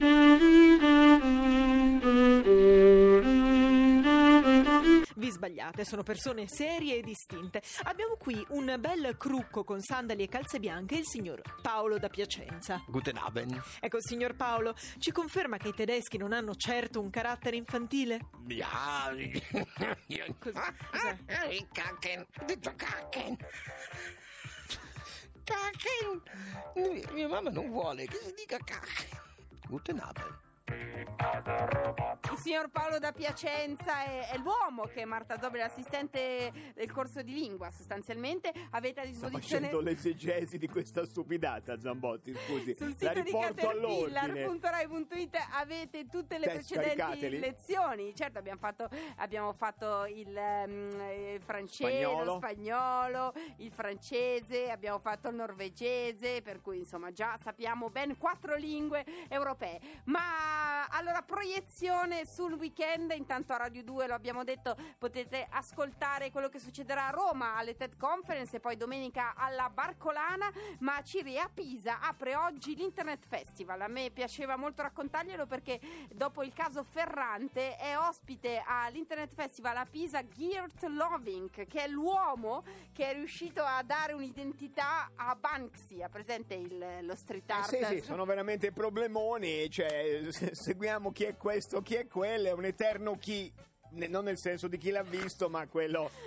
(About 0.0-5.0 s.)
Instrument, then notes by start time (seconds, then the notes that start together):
viola
0.00 D4
0.39 E4
0.80 D4
1.19 C4
2.02 B3
2.45 G3
3.22 C4
4.03 D4
4.42 C4
4.65 D4
4.83 E4